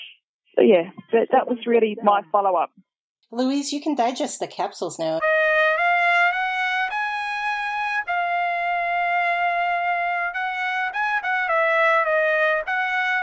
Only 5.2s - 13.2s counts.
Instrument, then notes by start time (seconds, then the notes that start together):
trumpet
5.20 D#5
5.77 F5
6.32 F#5
6.90 G#5
8.06 F5
10.33 F#5
10.93 G#5
11.23 F#5
11.48 E5
12.05 D#5
12.66 F#5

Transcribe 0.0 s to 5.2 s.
So yeah, that that was really my follow up. Louise, you can digest the capsules now.